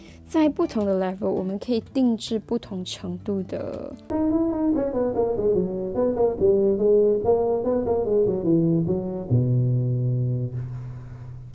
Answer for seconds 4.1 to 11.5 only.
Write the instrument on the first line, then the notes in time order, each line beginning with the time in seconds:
tuba
4.10 D#4
4.31 E4
4.51 D#4
4.75 C#4
4.93 B3
5.15 A#3
5.36 G#3
5.54 F#3
5.95 B3
6.15 A#3
6.39 G3
6.77 G#3
7.24 A#3
7.64 B3
7.85 A#3
8.05 G#3
8.26 F#3
8.43 E3
8.86 F#3
9.29 B2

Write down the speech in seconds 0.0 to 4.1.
在不同的 level，我们可以定制不同程度的